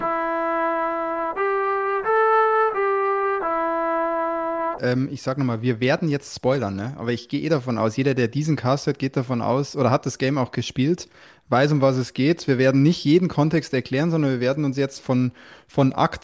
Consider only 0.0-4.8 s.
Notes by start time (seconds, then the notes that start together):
0.00 E4
1.35 G4
2.04 A4
2.74 G4
3.41 E4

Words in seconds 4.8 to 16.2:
ähm, ich sag nochmal, wir werden jetzt spoilern, ne? aber ich gehe eh davon aus, jeder, der diesen Cast hört, geht davon aus oder hat das Game auch gespielt, weiß, um was es geht. Wir werden nicht jeden Kontext erklären, sondern wir werden uns jetzt von, von Akt